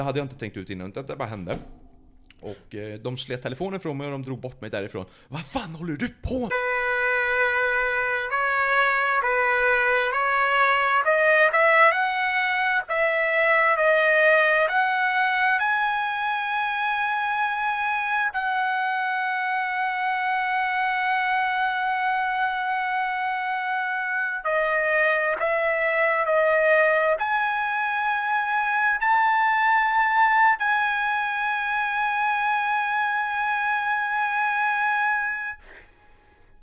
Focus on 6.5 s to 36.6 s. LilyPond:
\new Staff \with { instrumentName = "trumpet" } { \time 4/4 \tempo 4 = 66 b'2 cis''4 b'4 | cis''4 dis''8 e''8 fis''4 e''4 | dis''4 fis''4 gis''2~ | gis''4 fis''2.~ |
fis''2.~ fis''8. dis''16~ | dis''8. e''4 dis''4 gis''4~ gis''16~ | gis''8. a''4.~ a''16 gis''4.~ | gis''1 | }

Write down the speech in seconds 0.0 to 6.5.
hade jag inte tänkt ut innan, utan det bara hände. Och eh, de slet telefonen från mig och de drog bort mig därifrån. Vad fan håller du på